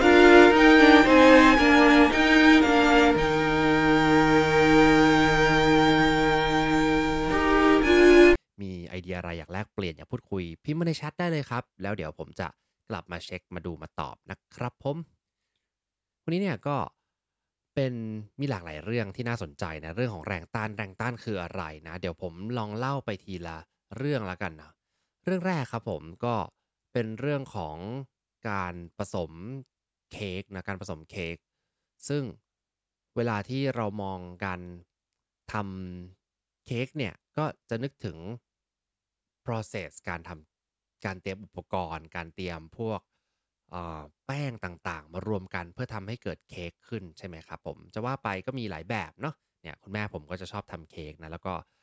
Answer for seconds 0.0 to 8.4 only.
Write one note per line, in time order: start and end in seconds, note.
0.00 0.50 D4
0.00 0.53 F4
0.00 1.04 A#4
0.00 0.52 F5
0.50 1.02 D#4
0.50 0.79 D#4
0.56 1.08 G5
0.79 1.04 D4
1.04 1.57 C4
1.04 1.56 D#4
1.04 1.56 C5
1.04 2.12 G#5
1.57 2.09 A#3
1.57 2.10 D4
1.57 8.35 A#4
2.10 2.62 D#4
2.10 2.61 G5
2.61 3.15 A#3
2.61 3.17 D4
2.61 3.13 F5
3.15 7.29 D#3
3.15 7.31 D#4
3.15 7.81 G5
7.29 7.81 D#4
7.29 7.83 G4
7.81 8.35 D4
7.81 8.36 F4
7.81 8.34 G#5